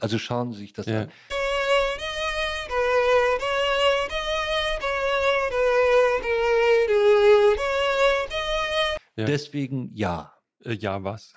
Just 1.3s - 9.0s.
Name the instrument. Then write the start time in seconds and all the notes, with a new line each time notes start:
violin
1.30 C#5
1.98 D#5
2.69 B4
3.39 C#5
4.09 D#5
4.80 C#5
5.50 B4
6.22 A#4
6.87 G#4
7.57 C#5
8.30 D#5